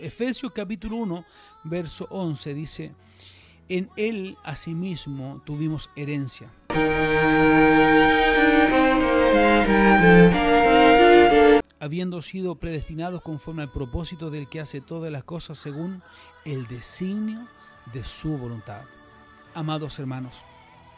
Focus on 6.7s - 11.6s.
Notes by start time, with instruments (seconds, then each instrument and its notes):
6.70 cello D#3, viola D#4, violin A#4 G5
8.05 cello D#4
8.35 cello D4
8.70 cello C4, violin C5
9.00 cello A#3
9.32 cello G#3, violin F5
9.64 cello G3, violin A#4 G5
9.98 cello F3, violin A4
10.32 cello A#3, viola D4, violin A#4 F5
10.64 cello C4, viola D#4
10.97 cello D4, viola F4
11.30 cello A#3, viola D4, violin A4